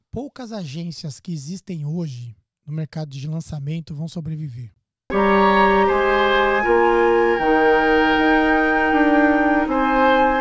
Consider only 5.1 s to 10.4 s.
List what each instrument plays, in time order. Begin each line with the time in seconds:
5.10 bassoon G3, clarinet G4, oboe C#5, flute A#5
5.86 bassoon G#3, oboe C5, flute G#5
6.62 bassoon A#3, clarinet F4, oboe A#4
7.38 bassoon D#3, clarinet D#4, flute G5
8.17 bassoon D#4
8.92 bassoon D4
9.66 bassoon C4, oboe C5, flute G#5